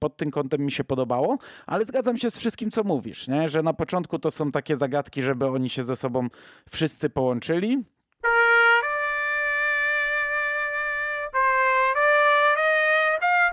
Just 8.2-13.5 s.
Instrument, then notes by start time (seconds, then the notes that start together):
trumpet
8.23 A#4
8.82 D5
11.32 C5
11.94 D5
12.56 D#5
13.21 F5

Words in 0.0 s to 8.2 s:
Pod tym kątem mi się podobało, ale zgadzam się z wszystkim, co mówisz, nie? że na początku to są takie zagadki, żeby oni się ze sobą wszyscy połączyli